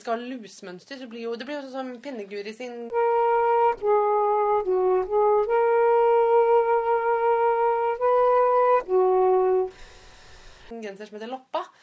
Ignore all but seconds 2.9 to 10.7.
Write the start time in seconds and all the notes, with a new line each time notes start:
2.90 A#4
3.80 G#4
4.62 F#4
5.06 G#4
5.46 A#4
7.98 B4
8.85 F#4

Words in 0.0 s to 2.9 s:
skal ha lusmønster, så blir jo det blir jo sånn som Pinneguri sin